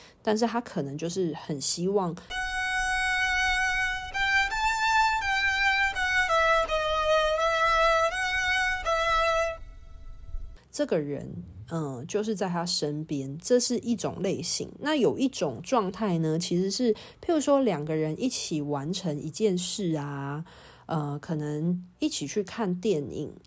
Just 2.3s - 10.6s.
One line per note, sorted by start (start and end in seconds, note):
2.30 4.11 F#5
4.13 4.49 G5
4.50 5.21 A5
5.21 5.93 G5
5.95 6.28 F#5
6.28 6.64 E5
6.68 7.39 D#5
7.39 8.10 E5
8.10 8.83 F#5
8.84 9.57 E5